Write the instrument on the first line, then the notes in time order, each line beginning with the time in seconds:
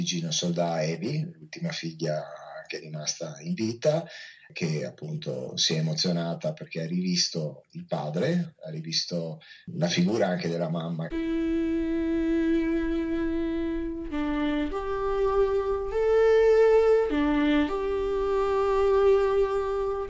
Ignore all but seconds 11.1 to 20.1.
viola
11.11 E4
14.11 D4
14.71 G4
15.91 A4
17.10 D4
17.68 G4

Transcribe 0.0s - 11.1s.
Gino Soldà, Evi, l'ultima figlia che è rimasta in vita, che appunto si è emozionata perché ha rivisto il padre, ha rivisto la figura anche della mamma